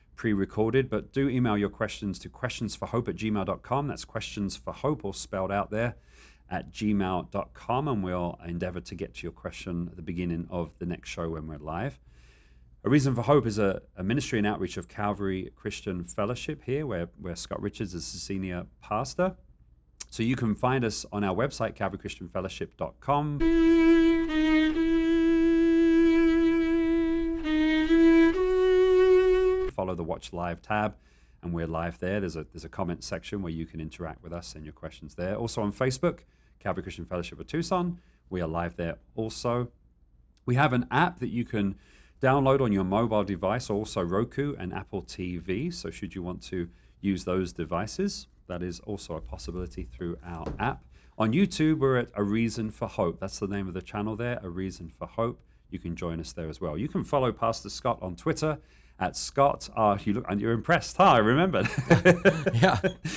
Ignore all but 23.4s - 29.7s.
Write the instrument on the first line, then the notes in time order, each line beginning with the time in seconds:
viola
23.40 E4
24.28 D#4
24.75 E4
27.44 D#4
27.88 E4
28.33 F#4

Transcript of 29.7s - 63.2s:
Follow the Watch Live tab, and we're live there. There's a there's a comment section where you can interact with us and your questions there. Also on Facebook, Calvary Christian Fellowship of Tucson. We are live there also. We have an app that you can download on your mobile device, also Roku and Apple TV. So, should you want to use those devices, that is also a possibility through our app. On YouTube, we're at A Reason for Hope. That's the name of the channel there, A Reason for Hope. You can join us there as well. You can follow Pastor Scott on Twitter at Scott. Uh, you look and you're impressed, huh? I remembered. Yeah.